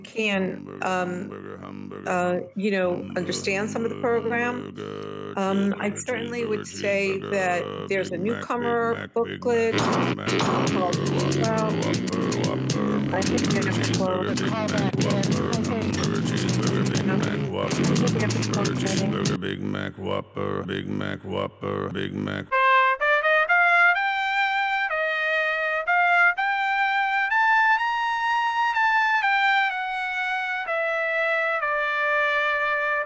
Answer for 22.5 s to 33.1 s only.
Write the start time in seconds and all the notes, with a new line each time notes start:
22.51 C5
23.00 D5
23.22 D#5
23.48 F5
23.94 G5
24.89 D#5
25.86 F5
26.36 G5
27.30 A5
27.78 A#5
28.74 A5
29.22 G5
29.70 F#5
30.66 E5
31.60 D5